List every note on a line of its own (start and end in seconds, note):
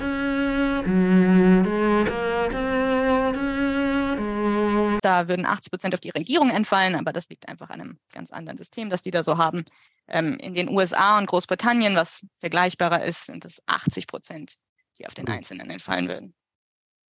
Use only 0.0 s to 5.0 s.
0.00 0.83 C#4
0.85 1.64 F#3
1.64 2.06 G#3
2.09 2.50 A#3
2.52 3.34 C4
3.34 4.17 C#4
4.17 5.00 G#3